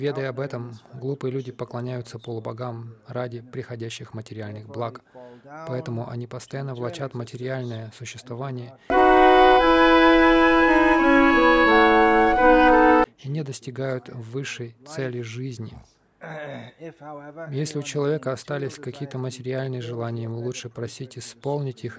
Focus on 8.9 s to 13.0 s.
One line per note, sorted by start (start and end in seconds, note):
8.90 9.59 D#4
8.90 9.59 F#4
8.90 10.97 B4
8.90 9.59 F#5
9.59 10.63 E4
9.59 12.37 E4
9.59 11.66 G#5
10.67 10.99 D#4
10.97 11.34 C#4
10.97 12.35 C#5
11.34 11.64 B3
11.64 12.33 A3
11.64 13.04 F#5
12.36 13.04 B3
12.36 13.04 D#4
12.36 12.71 B4
12.71 13.04 A4